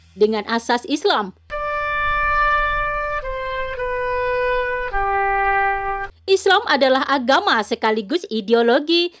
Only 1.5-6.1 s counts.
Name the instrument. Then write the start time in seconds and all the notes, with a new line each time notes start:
oboe
1.50 D5
3.22 C5
3.77 B4
4.91 G4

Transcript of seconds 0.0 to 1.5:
Dengan asas Islam